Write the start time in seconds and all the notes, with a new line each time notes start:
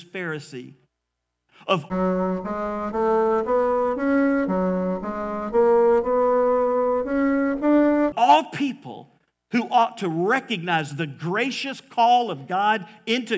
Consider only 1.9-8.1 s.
1.90 F#3
2.44 G#3
2.92 A3
3.45 B3
3.95 C#4
4.47 F#3
5.02 G#3
5.51 A#3
6.02 B3
7.04 C#4
7.60 D4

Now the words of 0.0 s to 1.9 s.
Pharisee, of